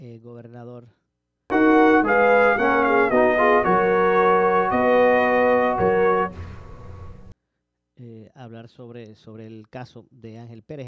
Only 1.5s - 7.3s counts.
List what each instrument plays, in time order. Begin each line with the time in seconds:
1.50 tuba D#4, trombone F#4, horn A#4, trumpet F#5
2.02 tuba G#3, trombone G#4, horn B4, trumpet F5
2.57 tuba A#3, trombone C#4, horn A#4, trumpet F#5
2.83 horn G#4, trumpet F5
3.09 tuba B3, trombone D#4, horn F#4, trumpet D#5
3.37 trombone F4, horn G#4
3.63 tuba F#3, trombone F#4, horn A#4, trumpet C#5
4.70 tuba B3, horn B4, trumpet D#5
5.77 tuba F#3, horn A#4, trumpet C#5